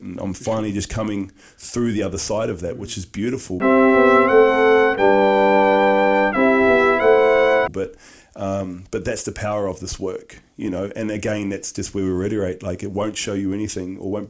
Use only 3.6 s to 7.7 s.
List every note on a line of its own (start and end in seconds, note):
3.60 3.94 C4
3.60 4.97 C4
3.60 4.28 G4
3.60 4.27 E5
3.95 4.29 B3
4.27 4.97 A3
4.27 4.96 A4
4.27 4.96 F#5
4.96 6.33 G3
4.96 6.33 D4
4.96 6.32 B4
4.96 6.32 G5
6.32 6.67 C4
6.32 7.68 E4
6.32 6.98 G4
6.32 6.99 E5
6.67 7.00 B3
6.98 7.68 A3
6.98 7.67 C5
6.98 7.68 F#5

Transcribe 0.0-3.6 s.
And I'm finally just coming through the other side of that, which is beautiful.